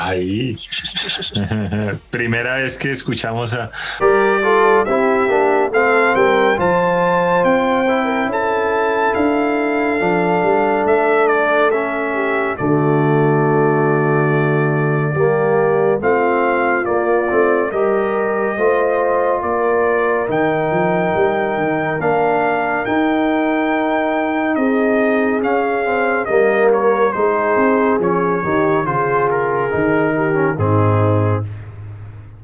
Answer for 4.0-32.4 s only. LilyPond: <<
  \new Staff \with { instrumentName = "trumpet" } { \time 4/4 \tempo 4 = 70 d''4 e''4 f''8 g''8 a''4 | g''4 a''4 f''2 | e''8 d''8 e''4 d''2~ | d''2 f''4 d''4 |
dis''2 d''4 g''4~ | g''4 f''4 g''2 | dis''4 f''4 dis''8 cis''8 c''4 | cis''4 c''8 ais'4. gis'4 | }
  \new Staff \with { instrumentName = "horn" } { \time 4/4 ais'8 a'8 g'4 a'8 ais'8 c''4~ | c''8. ais'16 a'2.~ | a'4. g'8 fis'2~ | fis'4 g'4 f'2 |
ais'4 c''4 ais'2~ | ais'1 | gis'2 ais'4 gis'4~ | gis'8 g'8 gis'4. g'8 dis'4 | }
  \new Staff \with { instrumentName = "trombone" } { \time 4/4 g'8 f'8 e'8 d'8 c'4 f'4~ | f'8 e'2~ e'8 d'4~ | d'4 cis'4 a2~ | a4 ais4 c'4 ais8 c'8 |
g'4 f'2 dis'4~ | dis'4 d'4 dis'2~ | dis'4 cis'8 c'8 ais4 dis'4 | cis'8 dis'8 f'4 dis'8. cis'16 c'4 | }
  \new Staff \with { instrumentName = "tuba" } { \time 4/4 g4 c'8 ais8 a8 g8 f4 | c'4 cis'4 d'4 f8 g8 | a2 d2~ | d4 g4 a4 ais8 a8 |
g4 a4 ais4 dis8 f8 | g8 dis8 ais4 dis'2 | c'4 cis'4 g4 gis8 c'8 | f8 dis8 cis4 dis4 gis,4 | }
>>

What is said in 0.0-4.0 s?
Ahí. Primera vez que escuchamos a,